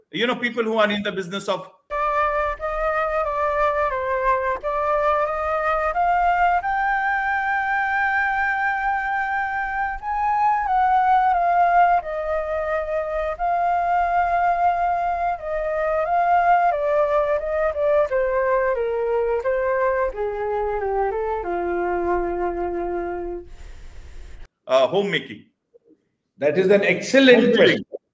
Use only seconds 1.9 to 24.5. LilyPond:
\new Staff \with { instrumentName = "flute" } { \time 4/4 \tempo 4 = 89 d''4 dis''4 d''4 c''4 | d''4 dis''4 f''4 g''4~ | g''1 | gis''4 fis''4 f''4 dis''4~ |
dis''4 f''2. | dis''4 f''4 d''4 dis''8 d''8 | c''4 ais'4 c''4 gis'4 | g'8 a'8 f'2. | }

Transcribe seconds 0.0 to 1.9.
you know, people who are in the business of